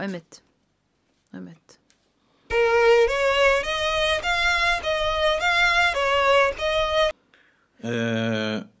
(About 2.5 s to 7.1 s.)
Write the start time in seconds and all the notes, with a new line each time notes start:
2.50 A#4
3.07 C#5
3.63 D#5
4.23 F5
4.83 D#5
5.40 F5
5.94 C#5
6.58 D#5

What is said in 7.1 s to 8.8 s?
Uh,